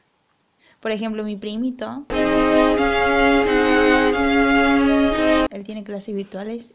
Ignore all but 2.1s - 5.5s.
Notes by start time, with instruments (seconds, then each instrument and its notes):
2.10 cello C4, viola D#4, violin G#4 D#5
2.76 viola C#4, cello C#4, violin F5
3.44 cello C4, viola D#4, violin F#5
4.12 cello C#4, viola C#4, violin F5
4.86 violin D#5
5.11 viola D#4
5.17 cello C4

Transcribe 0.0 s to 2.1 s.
Por ejemplo, mi primito,